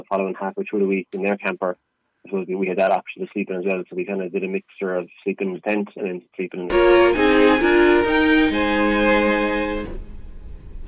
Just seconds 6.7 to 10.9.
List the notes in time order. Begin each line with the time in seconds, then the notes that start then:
6.70 A#3 F4 A#4 C#5
7.12 C4 D#4 G#4 G#5
7.60 D4 F4 A#4
8.04 D#4 G5
8.49 G#3 C5 G#5